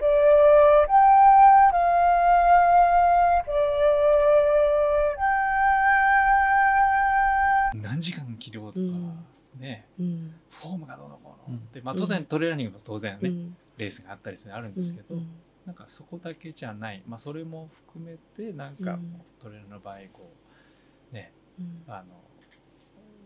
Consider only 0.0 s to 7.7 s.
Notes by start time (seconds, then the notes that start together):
0.00 D5
0.86 G5
1.71 F5
3.46 D5
5.15 G5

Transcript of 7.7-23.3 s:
何時間切ろうとか、うん。ね、うん。フォームがどうのこうの、うん。で、まあ当然トレーニングも当然ね、うん。レースがあったりするのあるんですけど、うん。なんかそこだけじゃない、まあそれも含めて、なんかうん。トレーラーの場合、こう、ね、うん。あの、